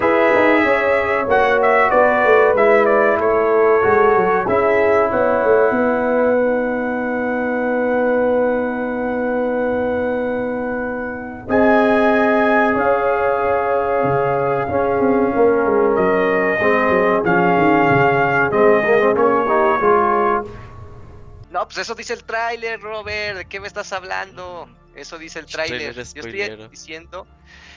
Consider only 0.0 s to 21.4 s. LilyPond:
<<
  \new Staff \with { instrumentName = "trumpet" } { \time 4/4 \tempo 4 = 94 e''2 fis''8 e''8 d''4 | e''8 d''8 cis''2 e''4 | fis''1~ | fis''1~ |
fis''2 gis''2 | f''1~ | f''4 dis''2 f''4~ | f''4 dis''4 cis''2 | }
  \new Staff \with { instrumentName = "horn" } { \time 4/4 b'4 cis''2 b'4~ | b'4 a'2 gis'4 | cis''4 b'2.~ | b'1~ |
b'2 dis''2 | cis''2. gis'4 | ais'2 gis'2~ | gis'2~ gis'8 g'8 gis'4 | }
  \new Staff \with { instrumentName = "trombone" } { \time 4/4 gis'2 fis'2 | e'2 fis'4 e'4~ | e'2 dis'2~ | dis'1~ |
dis'2 gis'2~ | gis'2. cis'4~ | cis'2 c'4 cis'4~ | cis'4 c'8 ais16 c'16 cis'8 dis'8 f'4 | }
  \new Staff \with { instrumentName = "tuba" } { \time 4/4 e'8 dis'8 cis'4 ais4 b8 a8 | gis4 a4 gis8 fis8 cis'4 | b8 a8 b2.~ | b1~ |
b2 c'2 | cis'2 cis4 cis'8 c'8 | ais8 gis8 fis4 gis8 fis8 f8 dis8 | cis4 gis4 ais4 gis4 | }
>>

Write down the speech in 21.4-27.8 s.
No, pues eso dice el tráiler, Robert. ¿De qué me estás hablando? Eso dice el tráiler. Yo estoy diciendo.